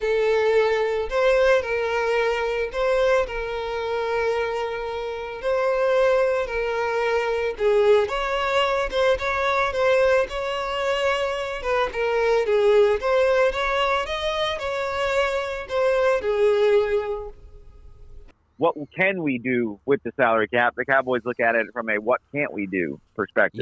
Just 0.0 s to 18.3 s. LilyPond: \new Staff \with { instrumentName = "violin" } { \time 4/4 \tempo 4 = 111 a'2 c''4 ais'4~ | ais'4 c''4 ais'2~ | ais'2 c''2 | ais'2 gis'4 cis''4~ |
cis''8 c''8 cis''4 c''4 cis''4~ | cis''4. b'8 ais'4 gis'4 | c''4 cis''4 dis''4 cis''4~ | cis''4 c''4 gis'2 | }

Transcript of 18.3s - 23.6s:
what can we do with the salary cap. The Cowboys look at it from a what can't we do perspective.